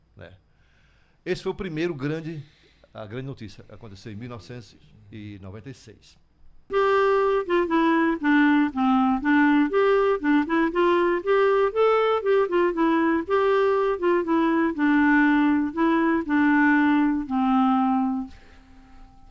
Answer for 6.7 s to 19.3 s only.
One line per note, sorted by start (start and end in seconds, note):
6.70 7.46 G4
7.46 7.67 F4
7.67 8.17 E4
8.20 8.71 D4
8.73 9.21 C4
9.21 9.69 D4
9.69 10.19 G4
10.19 10.44 D4
10.46 10.71 E4
10.72 11.22 F4
11.23 11.72 G4
11.72 12.22 A4
12.22 12.47 G4
12.48 12.73 F4
12.73 13.23 E4
13.27 13.99 G4
13.99 14.24 F4
14.24 14.74 E4
14.74 15.73 D4
15.73 16.23 E4
16.25 17.26 D4
17.26 18.27 C4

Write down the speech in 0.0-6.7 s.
né? Esse foi o primeiro grande, a grande notícia, aconteceu em 1996.